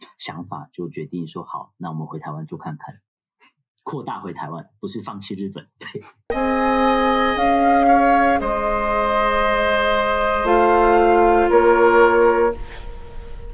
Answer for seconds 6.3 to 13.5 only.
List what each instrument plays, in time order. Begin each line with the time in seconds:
6.30 bassoon C4, clarinet G#4, oboe D#5, flute G#5
7.35 bassoon C#4, flute F5
7.87 oboe C#5
8.40 bassoon G#3, oboe C5, flute D#5
10.43 bassoon A3, clarinet F4, flute F5
11.49 bassoon A#3, oboe A#4, flute C#5